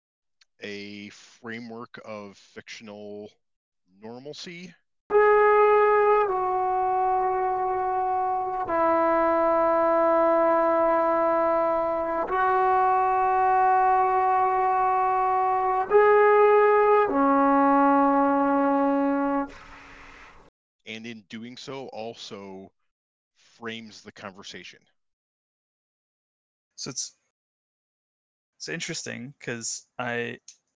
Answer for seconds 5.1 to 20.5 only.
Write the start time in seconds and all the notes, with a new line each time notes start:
5.10 G#4
6.27 F#4
8.67 E4
12.28 F#4
15.89 G#4
17.08 C#4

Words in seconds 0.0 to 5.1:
a framework of fictional normalcy